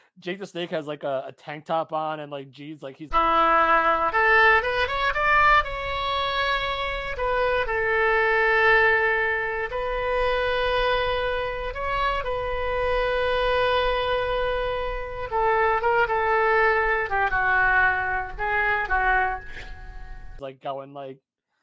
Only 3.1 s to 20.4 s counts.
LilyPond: \new Staff \with { instrumentName = "oboe" } { \time 4/4 \tempo 4 = 118 e'2 a'4 b'8 cis''8 | d''4 cis''2. | b'4 a'2.~ | a'4 b'2.~ |
b'4 cis''4 b'2~ | b'1 | a'4 ais'8 a'2 g'8 | fis'2 gis'4 fis'4 | }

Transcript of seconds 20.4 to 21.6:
like going like,